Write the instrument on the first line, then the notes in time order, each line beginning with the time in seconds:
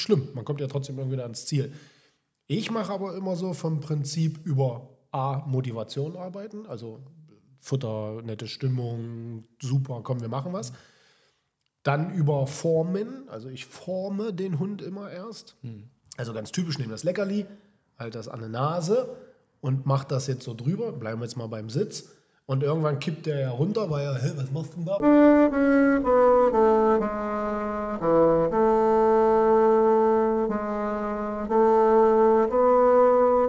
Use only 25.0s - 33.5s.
bassoon
25.00 D4
25.50 C#4
26.03 B3
26.51 A3
26.99 G#3
28.00 E3
28.50 A3
30.48 G#3
31.48 A3
32.49 B3